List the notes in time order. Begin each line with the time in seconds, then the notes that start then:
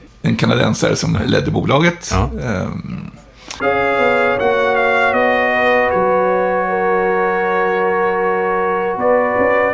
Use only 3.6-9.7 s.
3.60 C#4 G#4 C#5 F5
3.97 B3
4.39 A#3 F#4 F#5
4.75 F5
5.12 B3 D#5
5.53 B4
5.90 F#3 C#5
6.68 A#4
8.97 B3 B4 D5
9.38 C#4